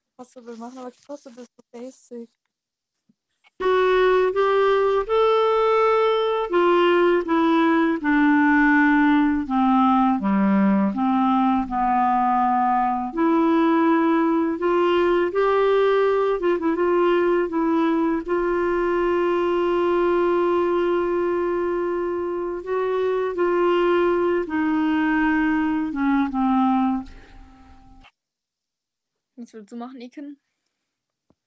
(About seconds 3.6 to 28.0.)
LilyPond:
\new Staff \with { instrumentName = "clarinet" } { \time 4/4 \tempo 4 = 82 fis'4 g'4 a'2 | f'4 e'4 d'2 | c'4 g4 c'4 b4~ | b4 e'2 f'4 |
g'4. f'16 e'16 f'4 e'4 | f'1~ | f'2 fis'4 f'4~ | f'8 dis'2 cis'8 c'4 | }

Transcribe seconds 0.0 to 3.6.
Possible machen, aber Kim Possible ist so basic.